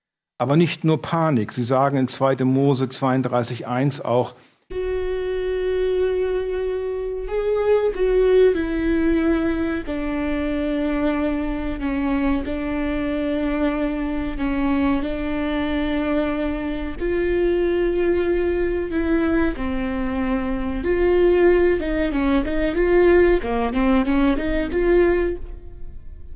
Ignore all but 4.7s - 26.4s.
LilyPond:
\new Staff \with { instrumentName = "viola" } { \time 4/4 \tempo 4 = 93 fis'1 | gis'4 fis'4 e'2 | d'2. cis'4 | d'2. cis'4 |
d'2. f'4~ | f'2 e'4 c'4~ | c'4 f'4. dis'8 cis'8 dis'8 | f'4 ais8 c'8 cis'8 dis'8 f'4 | }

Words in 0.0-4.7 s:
Aber nicht nur Panik. Sie sagen in 2. Mose 32.1 auch,